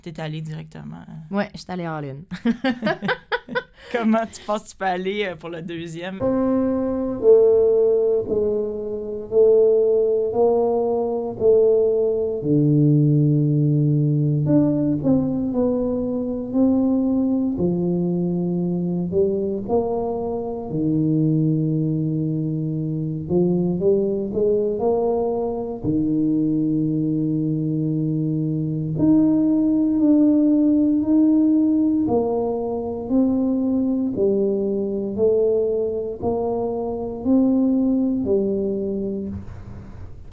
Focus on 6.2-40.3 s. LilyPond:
\new Staff \with { instrumentName = "tuba" } { \time 4/4 \tempo 4 = 58 c'4 a4 gis4 a4 | ais4 a4 d2 | d'8 c'8 b4 c'4 f4~ | f8 g8 ais4 dis2~ |
dis8 f8 g8 gis8 ais4 dis4~ | dis2 dis'4 d'4 | dis'4 ais4 c'4 g4 | a4 ais4 c'4 g4 | }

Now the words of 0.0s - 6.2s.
Tu es allé directement. Ouais, je suis allée en lune. Comment tu penses que tu peux aller euh, pour le deuxième?